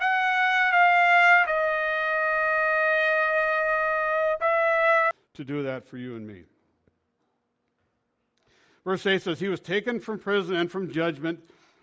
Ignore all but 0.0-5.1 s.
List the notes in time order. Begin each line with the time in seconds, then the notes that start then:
0.00 F#5
0.72 F5
1.46 D#5
4.40 E5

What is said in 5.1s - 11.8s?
to do that for you and me. Verse 8 says, He was taken from prison and from judgment,